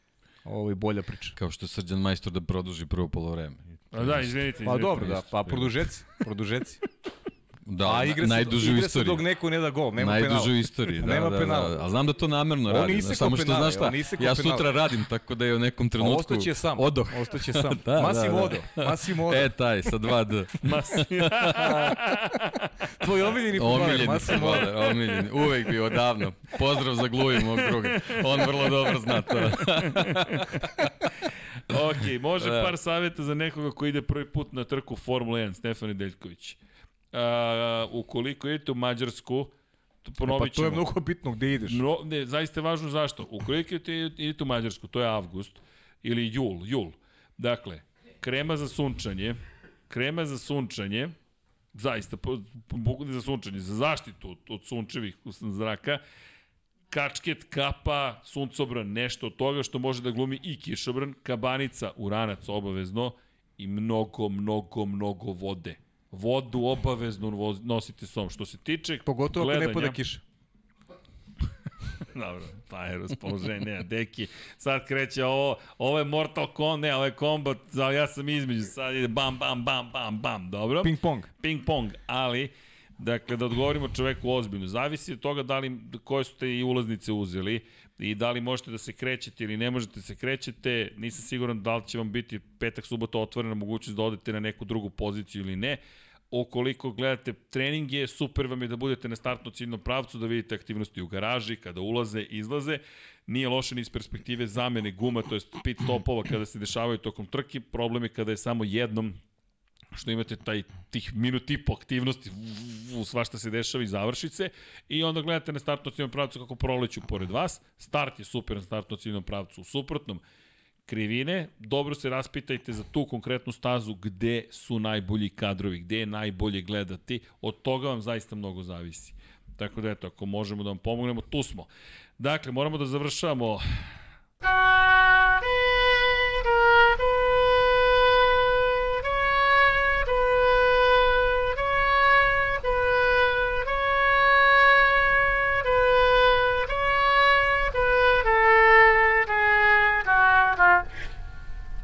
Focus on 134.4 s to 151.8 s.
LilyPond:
\new Staff \with { instrumentName = "oboe" } { \time 4/4 \tempo 4 = 117 fis'2 b'2 | ais'4 b'2.~ | b'4 cis''2 b'4~ | b'2 cis''2 |
b'2 cis''2~ | cis''2 b'2 | cis''2 b'4 a'4~ | a'4 gis'4. fis'4 f'8 | }